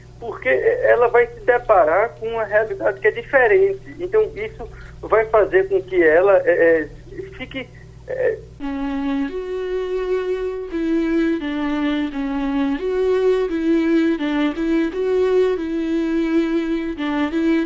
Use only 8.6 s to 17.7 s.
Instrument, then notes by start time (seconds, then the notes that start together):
viola
8.60 C#4
9.29 F#4
10.71 E4
11.40 D4
12.12 C#4
12.79 F#4
13.49 E4
14.18 D4
14.56 E4
14.92 F#4
15.57 E4
16.97 D4
17.31 E4